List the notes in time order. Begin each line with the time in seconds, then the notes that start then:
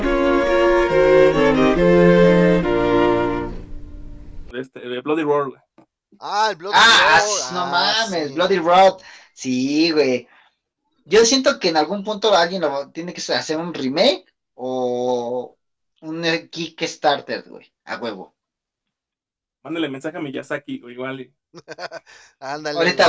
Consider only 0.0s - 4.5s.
0.00 A#3 C#4 F4 C#5
0.47 F4 A#4
0.89 D#3 F#4 C5
1.32 C4 A4 C#5
1.54 G4 D#5
1.75 F3 F4 A4 C5
2.22 D#4
2.62 A#2 D4 F4 A#4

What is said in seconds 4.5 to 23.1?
Este, de Bloody Roar, güey. Ah, el Bloody ah, Roar. No ah, mames, Bloody Roar. Sí, güey. Yo siento que en algún punto alguien lo, tiene que hacer un remake o un Kickstarter, güey. A huevo. Mándale mensaje a Miyazaki, güey, igual. Ándale. Ahorita,